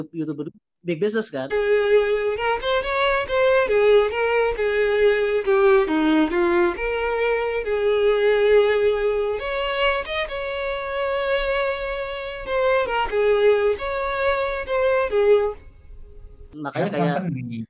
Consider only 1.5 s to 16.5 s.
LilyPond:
\new Staff \with { instrumentName = "violin" } { \time 4/4 \tempo 4 = 137 gis'2 ais'8 c''8 cis''4 | c''4 gis'4 ais'4 gis'4~ | gis'4 g'4 dis'4 f'4 | ais'2 gis'2~ |
gis'2 cis''4. dis''8 | cis''1~ | cis''4 c''4 ais'8 gis'4. | cis''2 c''4 gis'4 | }